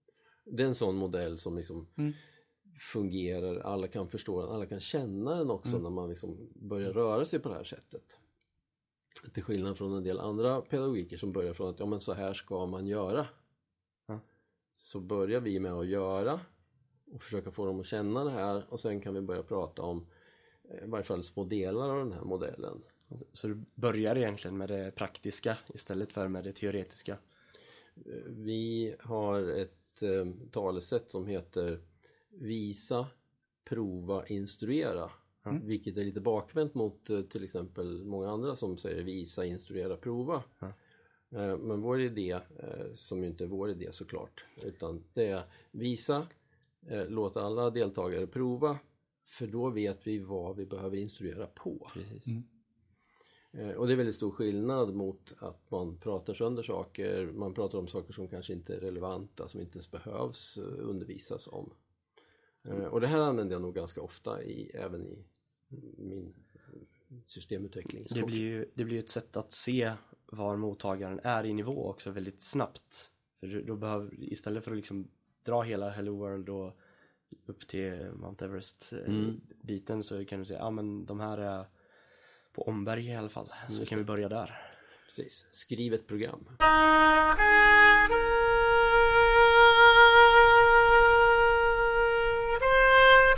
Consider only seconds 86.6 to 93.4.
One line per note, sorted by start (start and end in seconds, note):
86.60 87.35 D#4
87.37 88.09 G#4
88.09 92.59 A#4
92.60 93.35 C5